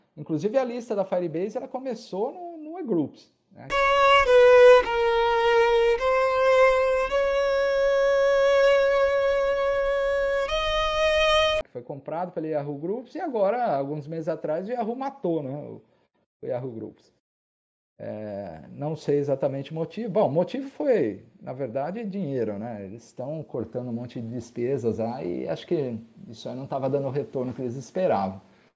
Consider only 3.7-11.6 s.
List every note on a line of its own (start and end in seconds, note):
3.70 4.26 C#5
4.26 4.82 B4
4.84 5.97 A#4
5.98 7.10 C5
7.10 10.48 C#5
10.48 11.61 D#5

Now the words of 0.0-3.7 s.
Inclusive a lista da Firebase ela começou no, no e-groups, né?